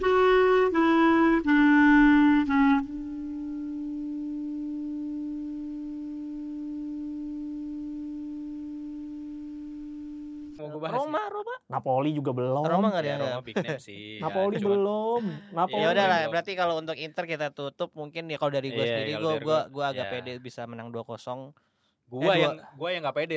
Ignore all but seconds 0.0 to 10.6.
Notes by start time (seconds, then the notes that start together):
0.00 F#4
0.71 E4
1.44 D4
2.45 C#4
2.80 D4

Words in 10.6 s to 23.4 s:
mau gue bahas. Roma, Roma. Napoli juga belum. Roma nggak Ya, ada. Roma big name sih. Napoli Ya, belum. Napoli. Ya udah lah, berarti kalau untuk Inter kita tutup mungkin ya kalau dari gue Iya, sendiri gue gua, gua agak ya. pede bisa menang 2-0. Gua Eh, dua- yang gua yang nggak pede